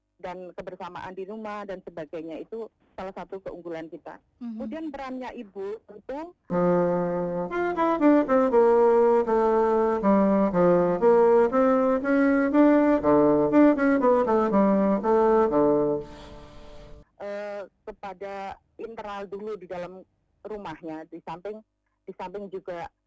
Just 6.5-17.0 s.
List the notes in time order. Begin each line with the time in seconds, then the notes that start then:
6.50 F3
7.49 F4
7.75 E4
7.99 D4
8.27 C4
8.50 A#3
9.25 A3
10.02 G3
10.52 F3
11.00 A#3
11.50 C4
12.02 C#4
12.51 D4
13.01 D3
13.50 D4
13.75 C#4
14.00 B3
14.25 A3
14.50 G3
15.02 A3
15.49 D3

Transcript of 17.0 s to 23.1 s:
e, kepada internal dulu di dalam rumahnya di samping di samping juga